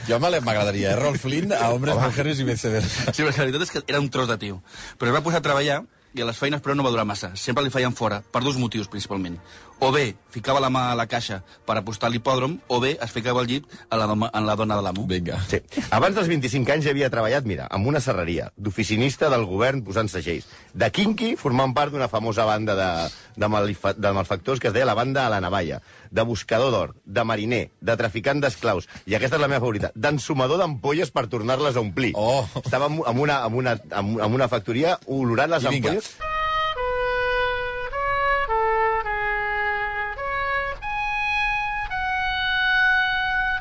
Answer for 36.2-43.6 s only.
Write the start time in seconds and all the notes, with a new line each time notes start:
36.20 D#5
36.76 B4
37.91 C#5
38.48 A4
39.04 G#4
40.16 C#5
40.81 G#5
41.89 F#5